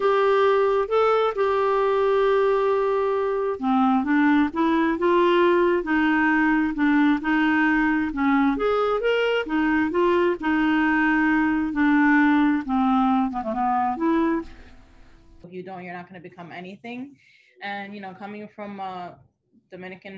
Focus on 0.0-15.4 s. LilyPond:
\new Staff \with { instrumentName = "clarinet" } { \time 4/4 \tempo 4 = 133 g'2 a'4 g'4~ | g'1 | c'4 d'4 e'4 f'4~ | f'4 dis'2 d'4 |
dis'2 cis'4 gis'4 | ais'4 dis'4 f'4 dis'4~ | dis'2 d'2 | c'4. b16 a16 b4 e'4 | }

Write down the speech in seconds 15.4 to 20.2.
If you don't, you're not going to become anything. And, you know, coming from a Dominican